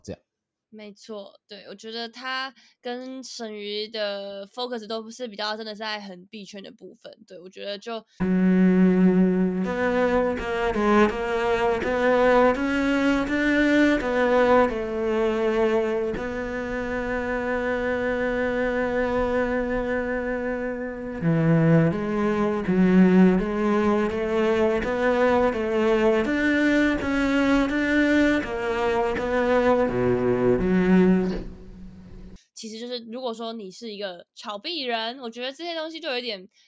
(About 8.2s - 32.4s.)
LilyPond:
\new Staff \with { instrumentName = "cello" } { \time 4/4 \tempo 4 = 83 fis2 b4 ais8 gis8 | ais4 b4 cis'4 d'4 | b4 a2 b4~ | b1~ |
b2 e4 gis4 | fis4 gis4 a4 b4 | a4 d'4 cis'4 d'4 | ais4 b4 b,4 fis4 | }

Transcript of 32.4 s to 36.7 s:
其实就是如果说你是一个炒币人，我觉得这些东西就有点